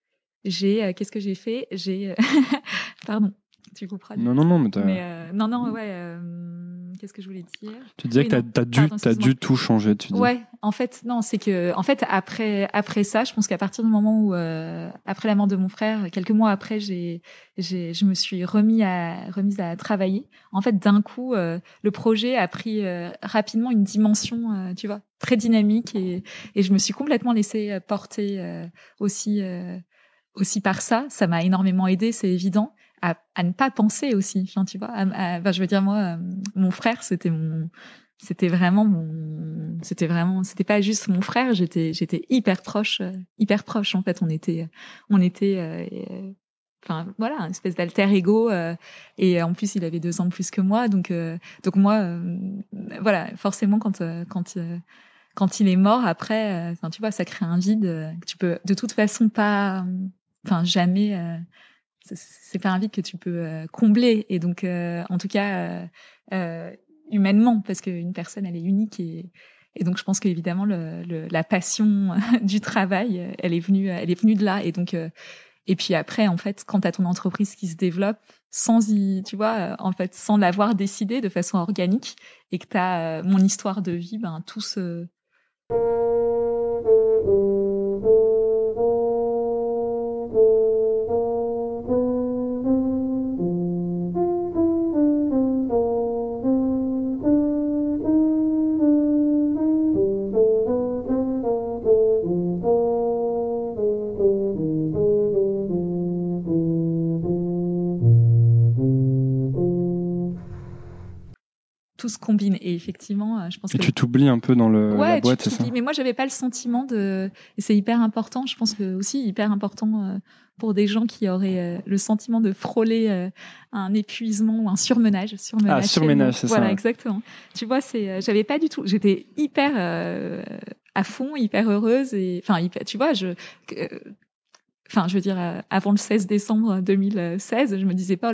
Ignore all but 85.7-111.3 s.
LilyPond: \new Staff \with { instrumentName = "tuba" } { \time 4/4 \tempo 4 = 78 ais4. a8 g4 a4 | ais2 a4 ais4 | b4 c'4 f4 f'8 e'8 | d'8 c'8 ais4 c'4 d'4 |
dis'4 d'4 dis'8 g8 a8 b8 | c'8 ais8 a8 f8 ais4. gis8 | g8 dis8 gis8 g8 f4 e4 | f4 ais,4 c4 f4 | }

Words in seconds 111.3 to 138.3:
tout se combine. Et effectivement euh, je pense et tu t'oublies un peu dans le la boîte c'est ça mais moi j'avais pas le sentiment de et c'est hyper important je pense que aussi hyper important pour des gens qui auraient le sentiment de frôler un épuisement ou un surmenage surmenage ah surmenage c'est ça voilà exactement. Tu vois c'est j'avais pas du tout j'étais hyper à fond, hyper heureuse et enfin tu vois, je enfin je veux dire euh, avant le 16 décembre 2016 je me disais pas oh